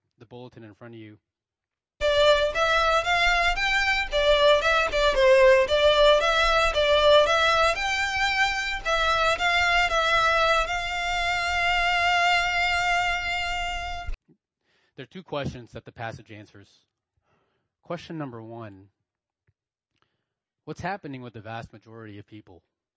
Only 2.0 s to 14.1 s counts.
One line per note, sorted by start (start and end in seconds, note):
2.00 2.53 D5
2.54 3.04 E5
3.04 3.55 F5
3.55 4.08 G5
4.11 4.61 D5
4.61 4.88 E5
4.92 5.14 D5
5.14 5.67 C5
5.68 6.20 D5
6.20 6.73 E5
6.74 7.26 D5
7.26 7.75 E5
7.75 8.80 G5
8.85 9.38 E5
9.38 9.89 F5
9.89 10.66 E5
10.66 14.08 F5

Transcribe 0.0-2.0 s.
the bulletin in front of you,